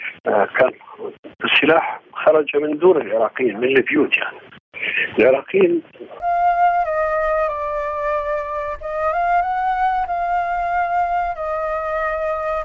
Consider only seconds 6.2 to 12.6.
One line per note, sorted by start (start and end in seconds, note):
6.20 6.85 F5
6.85 7.48 D#5
7.48 8.77 D5
8.80 9.12 D#5
9.12 9.41 F5
9.41 10.06 F#5
10.07 11.35 F5
11.35 12.64 D#5